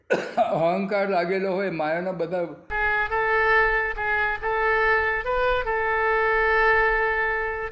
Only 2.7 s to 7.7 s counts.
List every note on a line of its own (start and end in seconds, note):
2.70 3.10 G#4
3.10 3.94 A4
3.96 4.38 G#4
4.42 5.24 A4
5.24 5.65 B4
5.65 7.71 A4